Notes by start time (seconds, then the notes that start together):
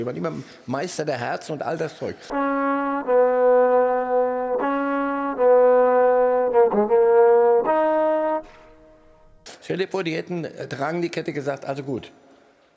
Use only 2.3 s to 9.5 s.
2.30 C#4
3.05 B3
4.60 C#4
5.36 B3
6.51 A#3
6.72 G#3
6.87 A#3
7.66 D#4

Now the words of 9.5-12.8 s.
Stell dir vor, die hätten, äh, Rangnick hätte gesagt, also gut,